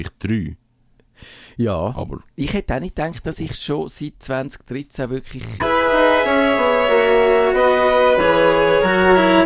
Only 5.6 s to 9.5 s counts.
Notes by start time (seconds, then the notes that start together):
5.60 E4 G#4 B4 E5
5.92 D#4
6.25 C#4 C#5
6.56 B3
6.87 A#3 F#4
7.52 B3 B4 D#5
8.16 E3 G#4 C#5
8.80 F#3 F#4 A#4
9.15 E4